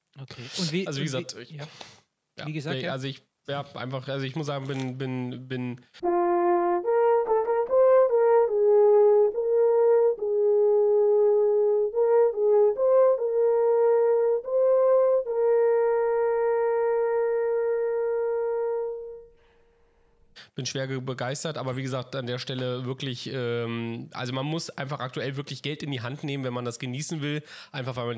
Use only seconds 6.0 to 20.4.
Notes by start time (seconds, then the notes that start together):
6.02 F4
6.84 A#4
7.27 A4
7.46 A#4
7.69 C5
8.09 A#4
8.48 G#4
9.34 A#4
10.18 G#4
11.92 A#4
12.33 G#4
12.76 C5
13.18 A#4
14.44 C5
15.26 A#4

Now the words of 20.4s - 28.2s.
bin schwer begeistert, aber wie gesagt, an der Stelle wirklich, ähm, also man muss einfach aktuell wirklich Geld in die Hand nehmen, wenn man das genießen will, einfach weil man